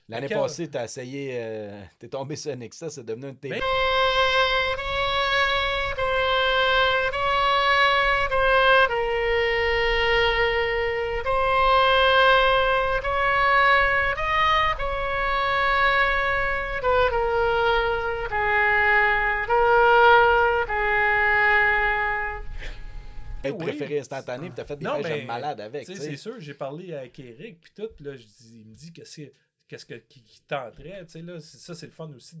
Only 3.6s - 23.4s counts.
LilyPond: \new Staff \with { instrumentName = "oboe" } { \time 4/4 \tempo 4 = 102 c''2 cis''2 | c''2 cis''2 | c''4 ais'2.~ | ais'4 c''2. |
cis''2 dis''4 cis''4~ | cis''2~ cis''8 b'8 ais'4~ | ais'4 gis'2 ais'4~ | ais'4 gis'2. | }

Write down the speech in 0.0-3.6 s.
L'année passée, t'as essayé, euh, t'es tombé sur Nexa, c'est devenu un de tes Ben